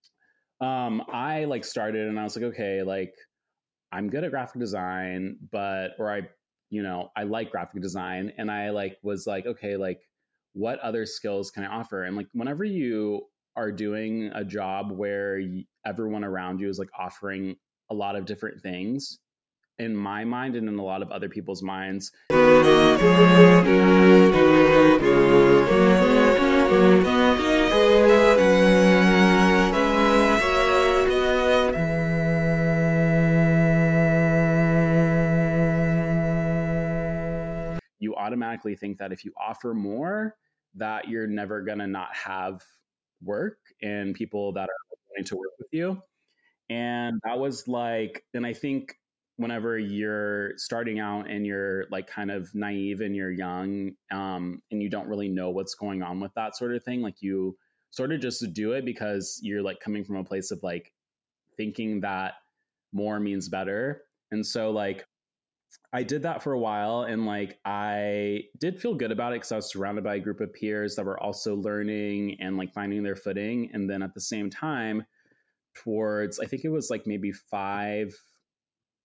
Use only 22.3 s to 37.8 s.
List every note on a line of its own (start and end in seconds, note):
22.30 22.98 D#3
22.30 22.65 B3
22.30 22.98 F#4
22.30 22.63 B4
22.63 22.98 A#3
22.63 22.96 D#5
22.96 23.64 F3
22.96 23.63 G#3
22.96 23.67 G#4
22.96 23.63 C#5
23.63 24.31 F#3
23.63 24.30 C#4
23.63 25.00 F#4
23.63 24.32 A#4
24.32 24.98 D#3
24.32 24.99 D#4
24.32 24.99 B4
24.98 25.66 C#3
24.98 25.67 G#3
24.98 25.67 F4
24.98 27.03 C#5
25.67 26.02 F#3
25.67 25.99 A#3
25.67 27.70 F#4
25.99 26.35 G#3
25.99 26.32 B3
26.37 26.70 A#3
26.37 26.68 C#4
26.68 27.02 F#3
26.68 27.02 A#3
27.02 27.36 B3
27.02 27.39 B3
27.02 28.04 D#5
27.37 27.71 A#3
27.37 27.69 D#4
27.69 28.38 G#3
27.69 28.36 G#4
27.69 29.05 B4
28.08 28.37 E5
28.36 29.73 F#3
28.36 30.38 C#4
28.36 29.72 F#5
29.05 29.72 A#4
29.72 30.38 G#3
29.72 30.39 B4
29.72 31.07 E5
30.38 31.06 A#3
30.38 31.75 F#4
30.38 31.06 C#5
31.06 31.75 B3
31.06 37.79 B4
31.06 31.72 D#5
31.72 37.79 E3
31.72 37.79 G#4
31.72 37.79 E5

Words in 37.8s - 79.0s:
you automatically think that if you offer more, that you're never going to not have work and people that are willing to work with you. And that was like, and I think whenever you're starting out and you're like kind of naive and you're young um, and you don't really know what's going on with that sort of thing like you sort of just do it because you're like coming from a place of like thinking that more means better and so like I did that for a while and like I did feel good about it because I was surrounded by a group of peers that were also learning and like finding their footing. And then at the same time, towards I think it was like maybe five